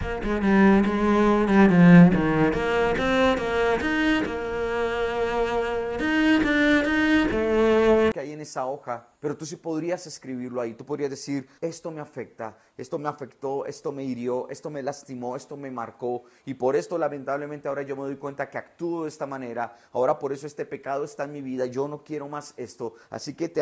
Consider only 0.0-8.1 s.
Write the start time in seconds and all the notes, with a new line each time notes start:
0.01 A#3
0.23 G#3
0.42 G3
0.85 G#3
1.48 G3
1.69 F3
2.14 D#3
2.53 A#3
2.98 C4
3.37 A#3
3.80 D#4
4.25 A#3
5.99 D#4
6.43 D4
6.85 D#4
7.31 A3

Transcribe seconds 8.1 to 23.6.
que hay en esa hoja, pero tú sí podrías escribirlo ahí, tú podrías decir, esto me afecta, esto me afectó, esto me hirió, esto me lastimó, esto me marcó, y por esto lamentablemente ahora yo me doy cuenta que actúo de esta manera, ahora por eso este pecado está en mi vida, yo no quiero más esto, así que te